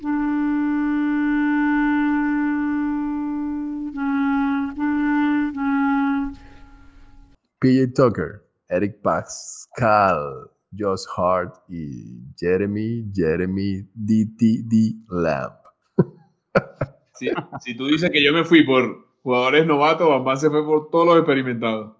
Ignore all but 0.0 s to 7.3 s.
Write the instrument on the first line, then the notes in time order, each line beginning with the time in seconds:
clarinet
0.00 D4
3.93 C#4
4.76 D4
5.52 C#4